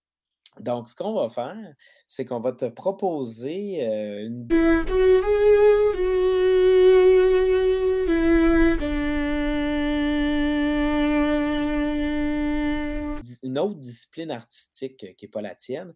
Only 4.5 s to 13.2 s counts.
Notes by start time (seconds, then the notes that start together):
4.50 E4
4.88 F#4
5.22 G#4
5.93 F#4
8.07 E4
8.79 D4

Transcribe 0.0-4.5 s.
Donc, ce qu'on va faire, c'est qu'on va te proposer euh,